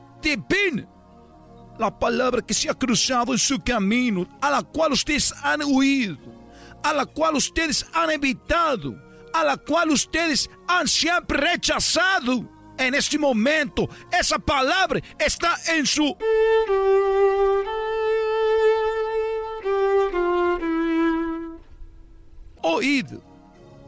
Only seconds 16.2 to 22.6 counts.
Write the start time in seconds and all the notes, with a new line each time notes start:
16.20 A4
16.67 G4
17.64 A4
19.63 G4
20.13 F4
20.59 E4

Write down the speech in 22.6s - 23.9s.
oído.